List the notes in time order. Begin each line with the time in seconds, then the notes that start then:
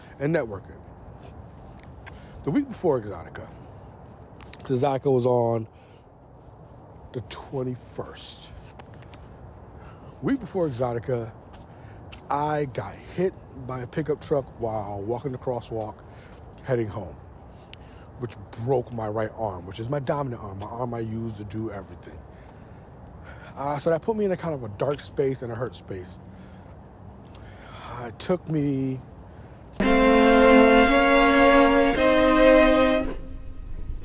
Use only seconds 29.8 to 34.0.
29.80 A3 C4 C5 F5
30.86 A#3 C#4 C#5
31.94 C4 D#4 C5 D#5